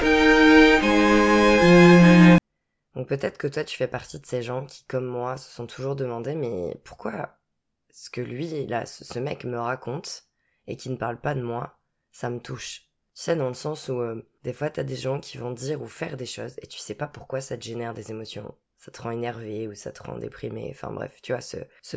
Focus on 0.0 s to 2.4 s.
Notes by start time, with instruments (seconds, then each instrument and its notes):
0.00 viola D#4, cello D#4, violin A#4 G5
0.81 cello G#3, violin C5 G#5
1.60 cello F3, viola F4
2.01 viola D#4